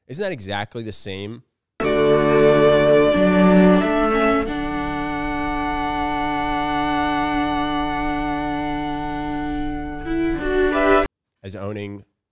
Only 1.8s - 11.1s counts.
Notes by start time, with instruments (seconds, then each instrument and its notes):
1.80 cello D3, viola A3, violin F#4 D5
3.12 cello F#3, viola D4, violin A4
3.80 cello A3, violin E5
4.12 viola C#4
4.46 cello D3, viola D4, violin F#5
10.05 viola E4
10.38 cello D4, viola F#4
10.71 viola G4, violin B4 E5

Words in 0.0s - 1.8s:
Isn't that exactly the same